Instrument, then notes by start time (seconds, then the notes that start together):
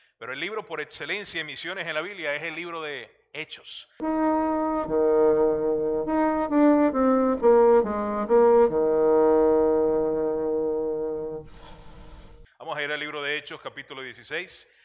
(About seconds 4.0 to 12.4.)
bassoon
4.00 D#4
4.87 D#3
6.05 D#4
6.49 D4
6.92 C4
7.41 A#3
7.83 G#3
8.27 A#3
8.69 D#3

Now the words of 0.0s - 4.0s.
Pero el libro por excelencia en misiones en la Biblia es el libro de Hechos.